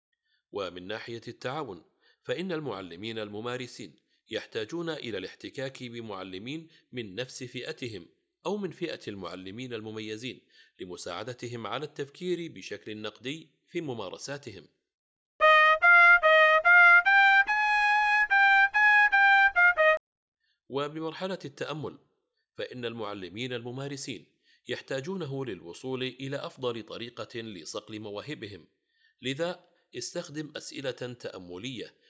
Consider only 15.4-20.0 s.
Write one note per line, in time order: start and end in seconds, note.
15.40 15.80 D#5
15.81 16.22 F5
16.22 16.63 D#5
16.63 17.04 F5
17.04 17.46 G5
17.46 18.29 G#5
18.29 18.71 G5
18.73 19.11 G#5
19.11 19.52 G5
19.55 19.76 F5
19.77 19.97 D#5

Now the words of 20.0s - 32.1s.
وبمرحلة التأمل، فإن المعلمين الممارسين يحتاجونه للوصول إلى أفضل طريقة لصقل مواهبهم، لذا استخدم أسئلة تأملية